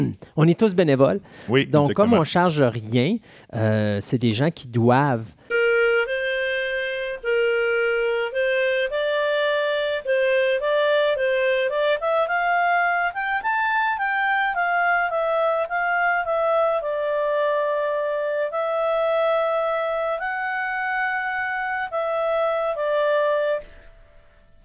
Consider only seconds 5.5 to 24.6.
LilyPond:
\new Staff \with { instrumentName = "clarinet" } { \time 4/4 \tempo 4 = 106 ais'4 c''2 ais'4~ | ais'4 c''4 d''2 | c''4 d''4 c''4 d''8 e''8 | f''4. g''8 a''4 g''4 |
f''4 e''4 f''4 e''4 | d''2. e''4~ | e''2 fis''2~ | fis''4 e''4. d''4. | }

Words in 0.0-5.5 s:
on est tous bénévoles. Oui, Donc, comme on charge rien, euh, c'est des gens qui doivent